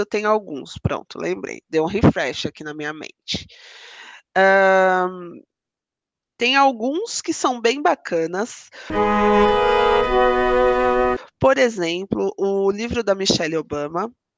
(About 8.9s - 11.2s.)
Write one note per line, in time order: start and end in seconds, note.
8.90 9.49 G#3
8.90 10.04 G#4
8.90 11.17 B4
8.90 11.16 D#5
9.49 10.04 A#3
10.04 11.17 B3
10.04 11.17 F#4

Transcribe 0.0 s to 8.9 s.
Tem alguns, pronto, lembrei. Deu um refresh aqui na minha mente. Um, tem alguns que são bem bacanas.